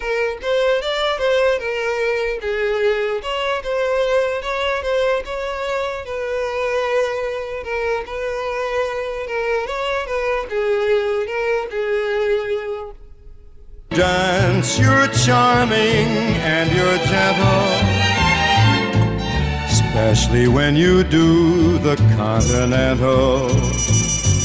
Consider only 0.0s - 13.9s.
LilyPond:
\new Staff \with { instrumentName = "violin" } { \time 4/4 \tempo 4 = 149 ais'4 c''4 d''4 c''4 | ais'2 gis'2 | cis''4 c''2 cis''4 | c''4 cis''2 b'4~ |
b'2. ais'4 | b'2. ais'4 | cis''4 b'4 gis'2 | ais'4 gis'2. | }